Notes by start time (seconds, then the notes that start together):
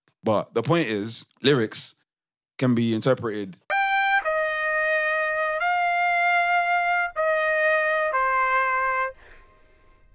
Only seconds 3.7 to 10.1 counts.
3.70 G5
4.24 D#5
5.59 F5
7.15 D#5
8.12 C5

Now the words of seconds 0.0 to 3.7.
But the point is, lyrics can be interpreted.